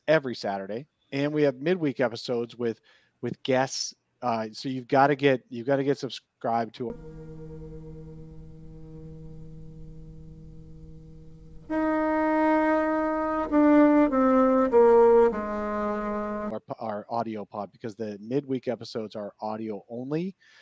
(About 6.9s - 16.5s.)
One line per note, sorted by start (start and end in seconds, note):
6.90 11.68 D#3
11.68 13.48 D#4
13.50 14.10 D4
14.10 14.70 C4
14.71 15.31 A#3
15.31 16.51 G#3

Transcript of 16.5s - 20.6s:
our our audio pod because the midweek episodes are audio only,